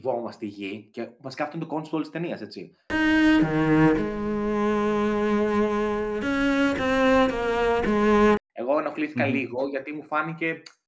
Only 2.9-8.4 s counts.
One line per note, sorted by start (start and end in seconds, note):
2.90 3.42 D#4
3.42 3.95 D#3
3.97 6.22 G#3
6.22 6.75 C#4
6.78 7.30 C4
7.30 7.83 A#3
7.85 8.37 G#3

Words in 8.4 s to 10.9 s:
Εγώ ενοχλήθηκα Μμμ. λίγο γιατί μου φάνηκε